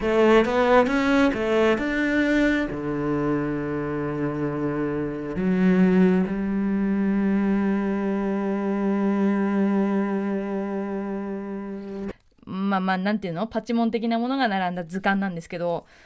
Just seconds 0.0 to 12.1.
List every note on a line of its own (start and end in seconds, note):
0.00 0.45 A3
0.45 0.86 B3
0.86 1.31 C#4
1.33 1.78 A3
1.78 2.67 D4
2.70 5.36 D3
5.36 6.25 F#3
6.26 12.08 G3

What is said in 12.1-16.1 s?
まあまあなんていうのパチモン的なものが並んだ図鑑なんですけど